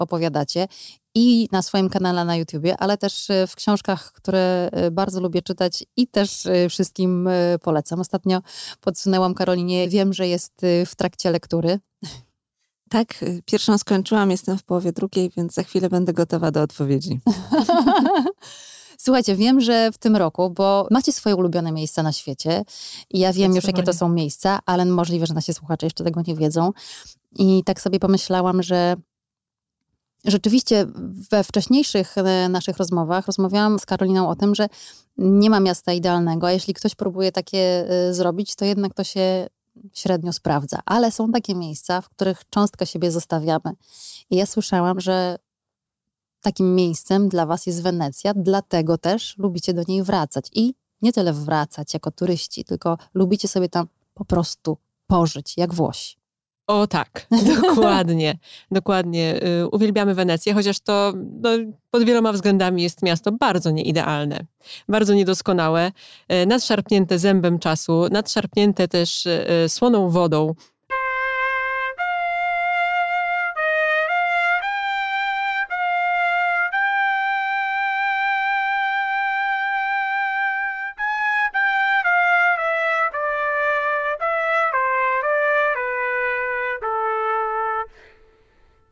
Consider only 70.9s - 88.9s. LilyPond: \new Staff \with { instrumentName = "trumpet" } { \time 4/4 \tempo 4 = 113 c''2 f''2~ | f''4 dis''4 f''4 g''4~ | g''4 f''2 g''4~ | g''1~ |
g''2. gis''4 | g''4 f''4 e''4 d''4~ | d''4 e''4 c''4 d''4 | b'2 a'2 | }